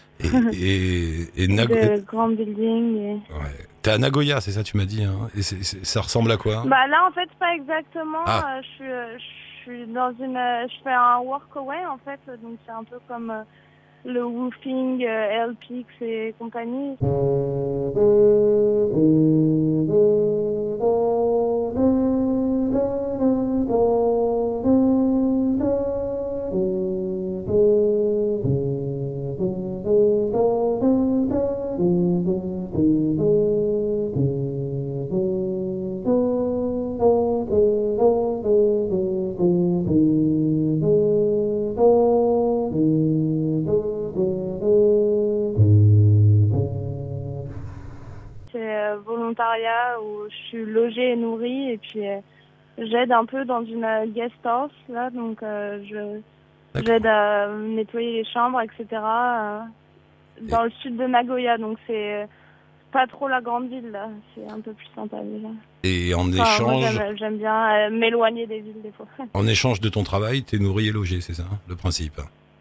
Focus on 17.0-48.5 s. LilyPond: \new Staff \with { instrumentName = "tuba" } { \time 4/4 \tempo 4 = 63 cis4 gis4 dis4 gis4 | ais4 c'4 cis'8 c'8 ais4 | c'4 cis'4 fis4 gis4 | cis4 fis8 gis8 ais8 c'8 cis'8 f8 |
fis8 dis8 gis4 cis4 fis4 | b4 ais8 gis8 ais8 gis8 fis8 f8 | dis4 gis4 ais4 dis4 | gis8 fis8 gis4 gis,4 cis4 | }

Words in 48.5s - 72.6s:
C'est volontariat où je suis logée et nourrie et puis j'aide un peu dans une euh, guest house là, donc euh, je j'aide à nettoyer les chambres, etc. euh, dans le sud de Nagoya, donc c'est pas trop la grande ville là, c'est un peu plus sympa déjà. Et en Enfin, échange, j'aime- bien m'éloigner des villes des fois. en échange de ton travail, t'es nourri et logé, c'est ça hein, le principe?